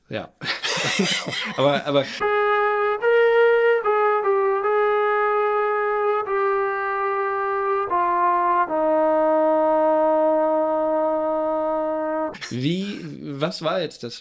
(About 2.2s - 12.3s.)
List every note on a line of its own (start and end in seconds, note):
2.20 2.99 G#4
3.01 3.82 A#4
3.84 4.23 G#4
4.23 4.63 G4
4.63 6.25 G#4
6.25 7.88 G4
7.89 8.68 F4
8.68 12.32 D#4